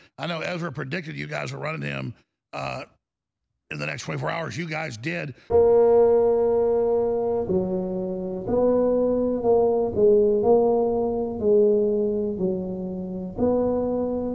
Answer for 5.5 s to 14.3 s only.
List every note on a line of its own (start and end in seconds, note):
5.50 7.47 A#3
7.47 8.46 F#3
8.47 9.43 B3
9.43 9.92 A#3
9.95 10.42 G#3
10.42 11.39 A#3
11.39 12.38 G#3
12.38 13.36 F#3
13.37 14.35 B3